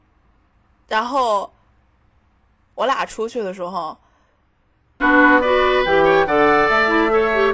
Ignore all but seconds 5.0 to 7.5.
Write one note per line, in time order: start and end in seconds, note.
5.00 5.85 B3
5.00 5.42 D4
5.00 5.41 F#4
5.00 5.40 B4
5.40 5.85 F#4
5.40 6.04 B4
5.40 5.83 D5
5.84 6.26 E3
5.84 6.27 G4
5.84 6.26 G5
6.04 6.25 C#5
6.26 6.68 D3
6.26 6.87 A4
6.26 7.12 D5
6.26 6.68 F#5
6.68 7.54 A3
6.68 7.53 E5
6.87 7.08 E4
7.10 7.31 A4
7.10 7.54 C#5
7.34 7.54 G4